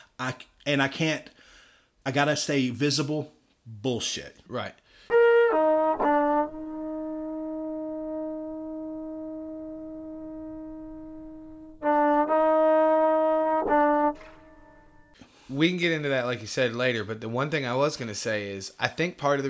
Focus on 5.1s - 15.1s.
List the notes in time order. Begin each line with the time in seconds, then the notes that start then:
5.10 A#4
5.51 D#4
6.03 D4
6.46 D#4
11.82 D4
12.28 D#4
13.68 D4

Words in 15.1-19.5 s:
We can get into that, like you said, later. But the one thing I was going to say is I think part of the